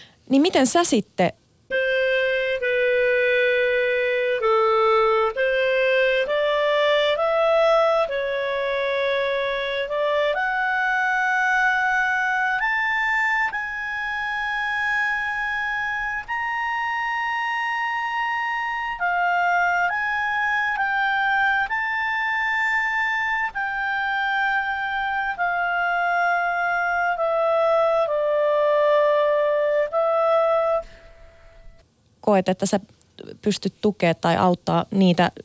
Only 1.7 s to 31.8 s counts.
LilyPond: \new Staff \with { instrumentName = "clarinet" } { \time 4/4 \tempo 4 = 66 c''4 b'2 a'4 | c''4 d''4 e''4 cis''4~ | cis''4 d''8 fis''2~ fis''8 | a''4 gis''2. |
ais''2. f''4 | gis''4 g''4 a''2 | g''2 f''2 | e''4 d''2 e''4 | }